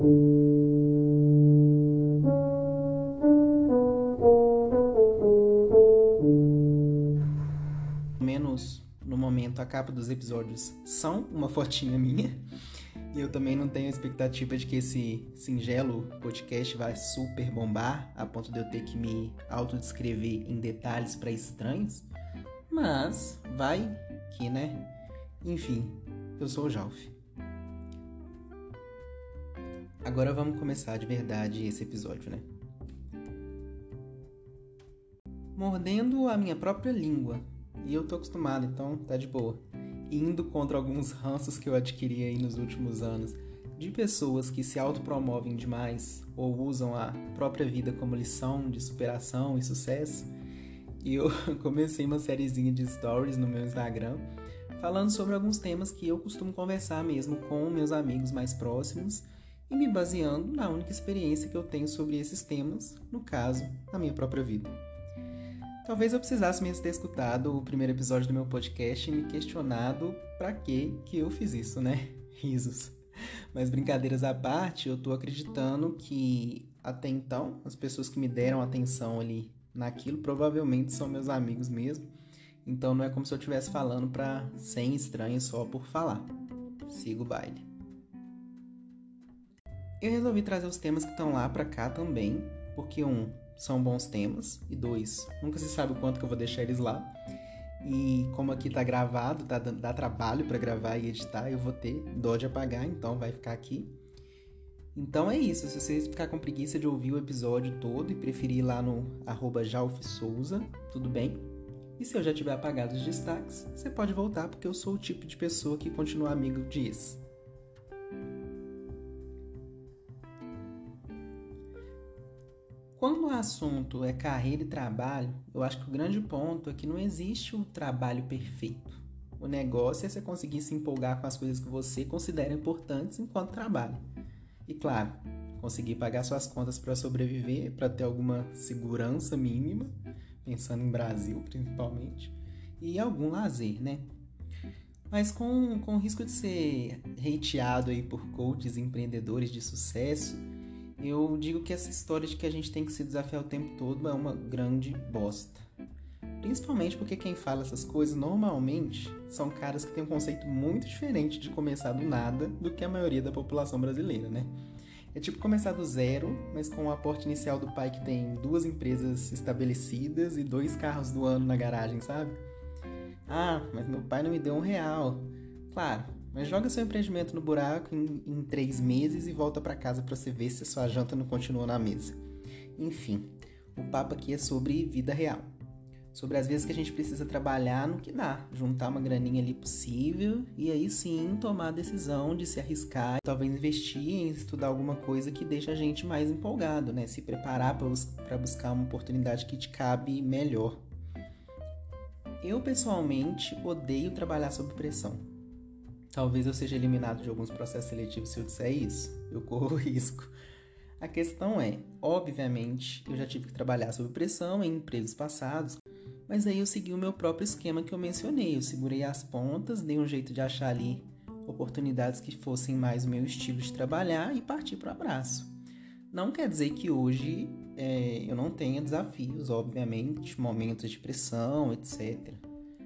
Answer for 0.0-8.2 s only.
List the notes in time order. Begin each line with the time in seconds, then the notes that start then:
0.00 D3
2.23 C#4
3.21 D4
3.68 B3
4.21 A#3
4.71 B3
4.94 A3
5.20 G#3
5.70 A3
6.19 D3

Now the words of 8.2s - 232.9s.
menos no momento a capa dos episódios são uma fotinha minha. E eu também não tenho expectativa de que esse singelo podcast vai super bombar a ponto de eu ter que me autodescrever em detalhes para estranhos. Mas vai que, né? Enfim, eu sou o Jalf. Agora vamos começar de verdade esse episódio, né? Mordendo a minha própria língua. E eu tô acostumado, então tá de boa. Indo contra alguns ranços que eu adquiri aí nos últimos anos de pessoas que se autopromovem demais ou usam a própria vida como lição de superação e sucesso. E eu comecei uma sériezinha de stories no meu Instagram falando sobre alguns temas que eu costumo conversar mesmo com meus amigos mais próximos e me baseando na única experiência que eu tenho sobre esses temas, no caso, na minha própria vida. Talvez eu precisasse mesmo ter escutado o primeiro episódio do meu podcast e me questionado para que que eu fiz isso, né? Risos. Mas brincadeiras à parte, eu tô acreditando que até então as pessoas que me deram atenção ali naquilo provavelmente são meus amigos mesmo então não é como se eu estivesse falando para 100 estranhos só por falar. Siga o baile. Eu resolvi trazer os temas que estão lá para cá também, porque um, são bons temas, e dois, nunca se sabe o quanto que eu vou deixar eles lá. E como aqui tá gravado, tá, dá trabalho para gravar e editar, eu vou ter dó de apagar, então vai ficar aqui. Então é isso, se você ficar com preguiça de ouvir o episódio todo e preferir ir lá no arroba Souza, tudo bem? E se eu já tiver apagado os destaques, você pode voltar porque eu sou o tipo de pessoa que continua amigo diz. Quando o assunto é carreira e trabalho, eu acho que o grande ponto é que não existe o trabalho perfeito. O negócio é você conseguir se empolgar com as coisas que você considera importantes enquanto trabalho. E claro, conseguir pagar suas contas para sobreviver, para ter alguma segurança mínima pensando em Brasil principalmente, e algum lazer, né? Mas com, com o risco de ser hateado aí por coaches empreendedores de sucesso, eu digo que essa história de que a gente tem que se desafiar o tempo todo é uma grande bosta. Principalmente porque quem fala essas coisas normalmente são caras que têm um conceito muito diferente de começar do nada do que a maioria da população brasileira, né? É tipo começar do zero, mas com o aporte inicial do pai que tem duas empresas estabelecidas e dois carros do ano na garagem, sabe? Ah, mas meu pai não me deu um real. Claro, mas joga seu empreendimento no buraco em, em três meses e volta para casa para você ver se a sua janta não continua na mesa. Enfim, o papo aqui é sobre vida real sobre as vezes que a gente precisa trabalhar no que dá, juntar uma graninha ali possível e aí sim tomar a decisão de se arriscar, talvez investir em estudar alguma coisa que deixa a gente mais empolgado, né? Se preparar para buscar uma oportunidade que te cabe melhor. Eu pessoalmente odeio trabalhar sob pressão. Talvez eu seja eliminado de alguns processos seletivos se eu disser isso. Eu corro risco. A questão é, obviamente, eu já tive que trabalhar sob pressão em empregos passados, mas aí eu segui o meu próprio esquema que eu mencionei. Eu segurei as pontas, dei um jeito de achar ali oportunidades que fossem mais o meu estilo de trabalhar e parti para o abraço. Não quer dizer que hoje é, eu não tenha desafios, obviamente, momentos de pressão, etc.